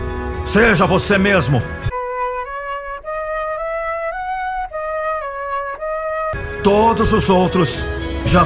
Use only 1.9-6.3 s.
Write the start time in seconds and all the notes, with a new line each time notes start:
1.90 B4
2.45 C#5
3.03 D#5
3.57 E5
4.11 F#5
4.71 D#5
5.21 C#5
5.77 D#5